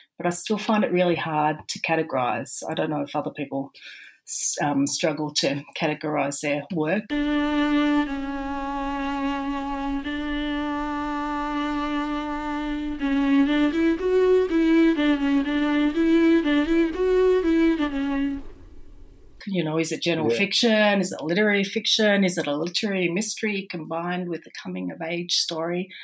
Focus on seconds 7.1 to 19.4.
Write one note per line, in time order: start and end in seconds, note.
7.10 8.06 D4
8.06 10.03 C#4
10.04 12.99 D4
13.00 13.47 C#4
13.47 13.71 D4
13.73 13.97 E4
13.99 14.48 F#4
14.49 14.96 E4
14.96 15.18 D4
15.18 15.43 C#4
15.45 15.94 D4
15.94 16.43 E4
16.43 16.66 D4
16.66 16.91 E4
16.94 17.43 F#4
17.43 17.78 E4
17.78 17.89 D4
17.89 18.38 C#4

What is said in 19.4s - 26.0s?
You know, is it general yeah. fiction? Is it literary fiction? Is it a literary mystery combined with a coming of age story?